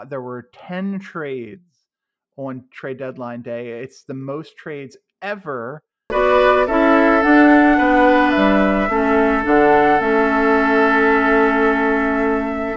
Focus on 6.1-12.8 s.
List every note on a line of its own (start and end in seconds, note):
6.10 6.67 B3
6.10 6.66 F#4
6.10 6.66 B4
6.10 6.67 D5
6.66 7.23 C#4
6.66 7.21 E4
6.66 7.77 A4
6.66 7.22 E5
7.21 8.88 D4
7.21 7.78 D4
7.21 8.30 F#5
7.77 8.34 B3
7.77 8.88 B4
8.30 9.41 E5
8.36 8.88 G3
8.88 9.44 A3
8.88 9.42 C#4
8.88 12.77 A4
9.42 10.00 D3
9.42 9.98 D4
9.42 10.00 F#5
9.99 12.77 A3
9.99 12.77 C#4
9.99 12.77 E5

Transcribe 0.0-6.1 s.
Uh, There were 10 trades on trade deadline day. It's the most trades ever